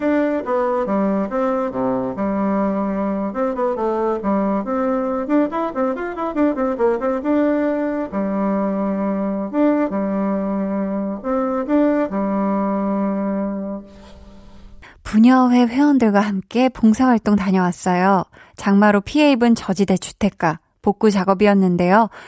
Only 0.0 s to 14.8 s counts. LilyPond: \new Staff \with { instrumentName = "bassoon" } { \time 4/4 \tempo 4 = 139 d'4 b4 g4 c'4 | c4 g2~ g8. c'16~ | c'16 b8 a4 g4 c'4~ c'16~ | c'16 d'8 e'8 c'8 f'8 e'8 d'8 c'8 ais16~ |
ais16 c'8 d'2 g4~ g16~ | g2 d'4 g4~ | g2 c'4 d'4 | g1 | }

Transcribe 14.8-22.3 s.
부녀회 회원들과 함께 봉사활동 다녀왔어요. 장마로 피해 입은 저지대 주택가 복구 작업이었는데요.